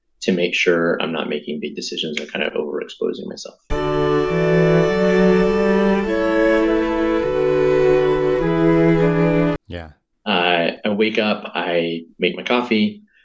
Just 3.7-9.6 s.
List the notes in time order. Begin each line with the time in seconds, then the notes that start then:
3.70 D3 F#4 A4 D5
4.29 E3
4.88 F#3
5.47 G3
6.05 A3 E4 C#5
6.64 B4
7.23 D3 F#4
8.40 E3 E4 G#4
9.00 D4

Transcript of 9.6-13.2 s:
Yeah. Uh, I wake up, I make my coffee.